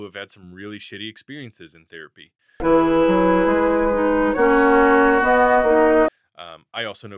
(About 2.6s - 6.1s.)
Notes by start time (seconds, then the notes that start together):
2.60 E3 E4 G#4 B4
3.07 F#3
3.46 G#3
3.92 D#4
4.33 A#3 C#4 F#4 C#5
5.20 B3 D#5
5.63 A#3 D#4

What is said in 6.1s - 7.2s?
Um, I also know